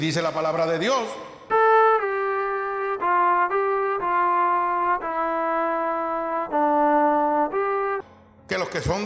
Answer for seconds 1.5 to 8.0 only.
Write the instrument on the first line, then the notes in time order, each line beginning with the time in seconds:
trombone
1.50 A4
1.99 G4
3.00 F4
3.50 G4
4.00 F4
5.01 E4
6.50 D4
7.51 G4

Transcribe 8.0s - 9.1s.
que los que son